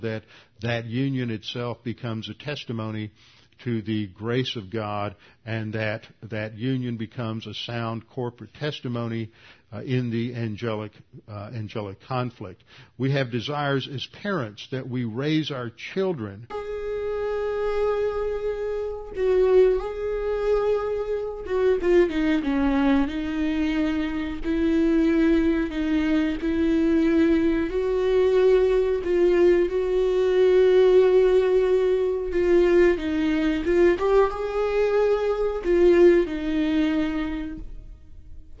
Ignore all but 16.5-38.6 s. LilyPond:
\new Staff \with { instrumentName = "viola" } { \time 4/4 \tempo 4 = 91 gis'1 | fis'4 gis'2~ gis'8 fis'8 | f'8 dis'8 cis'4 dis'2 | e'2 dis'4 e'4~ |
e'4 fis'2 f'4 | fis'1 | f'4 dis'4 f'8 g'8 gis'4~ | gis'4 f'4 dis'2 | }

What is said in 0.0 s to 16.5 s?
that that union itself becomes a testimony to the grace of God and that that union becomes a sound corporate testimony uh, in the angelic uh, angelic conflict. We have desires as parents that we raise our children